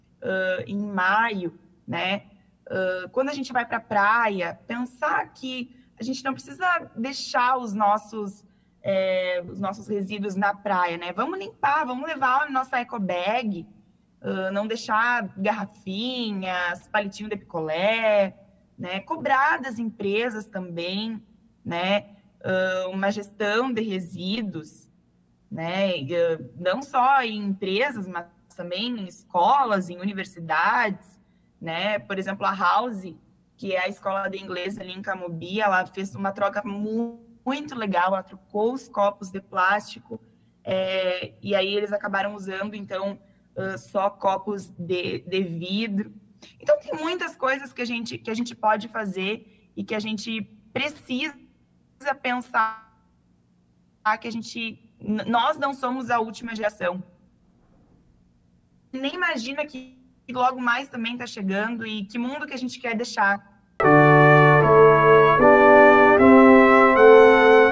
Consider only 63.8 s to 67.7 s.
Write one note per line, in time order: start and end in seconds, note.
63.80 64.61 D3
63.80 64.61 F#4
63.80 65.36 A4
63.80 64.62 D5
64.61 65.38 A3
64.61 65.38 E4
64.61 65.40 C#5
65.38 66.16 B3
65.38 66.18 D4
65.38 66.94 G4
65.38 66.18 D5
66.18 67.72 C4
66.18 66.96 C4
66.18 66.96 E5
66.94 67.72 A3
66.94 67.72 A4
66.94 67.72 F#5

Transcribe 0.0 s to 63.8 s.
uh, em maio, né? Uh, quando a gente vai para a praia, pensar que a gente não precisa deixar os nossos é, os nossos resíduos na praia, né? Vamos limpar, vamos levar a nossa eco bag, não deixar garrafinhas, palitinho de picolé, né? Cobrar das empresas também, né? Uma gestão de resíduos, né? Não só em empresas, mas também em escolas, em universidades, né? Por exemplo, a House, que é a escola de inglês ali em Camobi, ela fez uma troca muito, muito legal, ela trocou os copos de plástico, é, e aí eles acabaram usando, então, uh, só copos de, de vidro, então, tem muitas coisas que a gente, que a gente pode fazer e que a gente precisa pensar que a gente. Nós não somos a última geração. Nem imagina que logo mais também está chegando e que mundo que a gente quer deixar